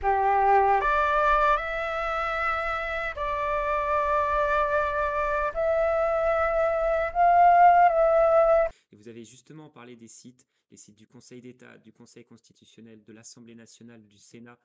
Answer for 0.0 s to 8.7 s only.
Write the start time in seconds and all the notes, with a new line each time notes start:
0.02 G4
0.80 D5
1.56 E5
3.15 D5
5.54 E5
7.12 F5
7.88 E5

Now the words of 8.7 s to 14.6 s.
Et vous avez justement parlé des sites, les sites du Conseil d'État, du Conseil constitutionnel, de l'Assemblée nationale, du Sénat.